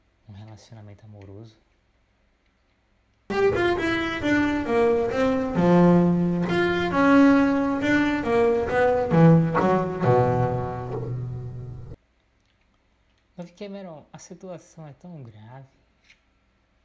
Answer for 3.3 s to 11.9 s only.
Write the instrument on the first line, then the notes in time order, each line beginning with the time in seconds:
double bass
3.30 G4
3.54 F4
3.77 E4
4.22 D4
4.66 A#3
5.11 C4
5.55 F3
6.49 F4
6.91 C#4
7.81 D4
8.23 A#3
8.69 B3
9.11 E3
9.60 F#3
10.04 B2